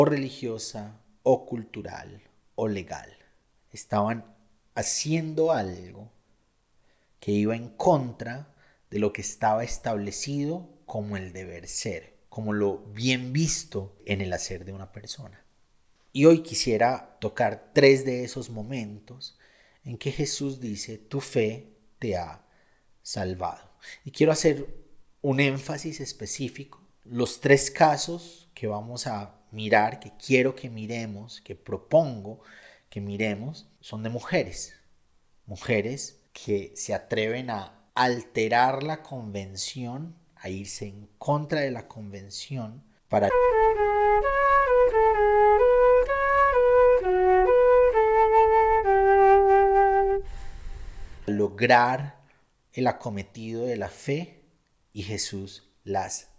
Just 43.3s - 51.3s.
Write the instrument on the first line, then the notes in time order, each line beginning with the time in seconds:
flute
43.30 B4
43.51 A4
43.75 G#4
44.22 C#5
44.66 B4
44.92 A4
45.13 G#4
45.58 B4
46.07 C#5
46.52 B4
47.00 F#4
47.45 B4
47.93 A4
48.83 G4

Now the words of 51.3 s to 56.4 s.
lograr el acometido de la fe y Jesús las